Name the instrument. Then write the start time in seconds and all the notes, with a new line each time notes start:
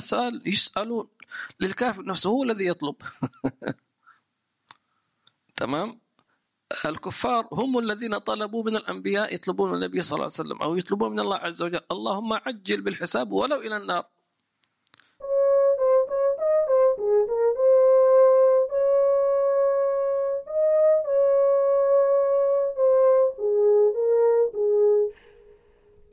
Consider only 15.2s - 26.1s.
horn
15.20 C#5
15.77 C5
16.07 C#5
16.38 D#5
16.67 C5
16.98 G#4
17.27 A#4
17.55 C5
18.69 C#5
20.46 D#5
21.04 C#5
22.75 C5
23.38 G#4
23.94 A#4
24.53 G#4